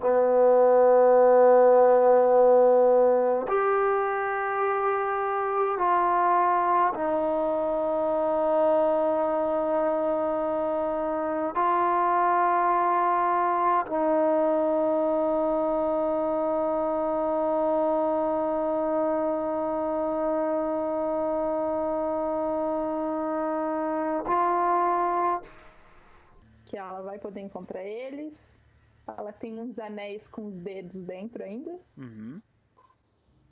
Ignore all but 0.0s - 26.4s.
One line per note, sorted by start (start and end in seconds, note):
0.00 3.46 B3
3.47 5.77 G4
5.77 6.93 F4
6.94 11.54 D#4
11.54 13.85 F4
13.86 24.25 D#4
24.27 25.42 F4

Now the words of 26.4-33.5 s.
que ela vai poder encontrar eles. Ela tem uns anéis com os dedos dentro ainda. Uhum.